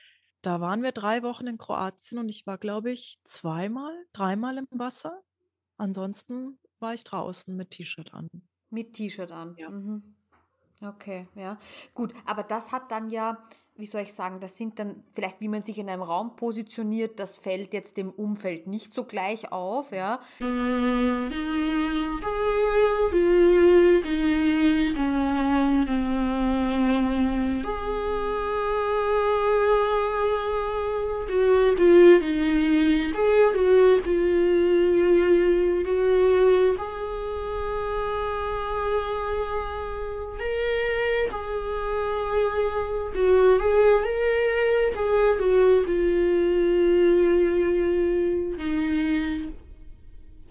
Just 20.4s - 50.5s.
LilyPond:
\new Staff \with { instrumentName = "viola" } { \time 4/4 \tempo 4 = 66 b4 dis'4 gis'4 f'4 | dis'4 cis'4 c'2 | gis'1 | fis'8 f'8 dis'4 gis'8 fis'8 f'4~ |
f'4 fis'4 gis'2~ | gis'2 ais'4 gis'4~ | gis'4 fis'8 gis'8 ais'4 gis'8 fis'8 | f'2. dis'4 | }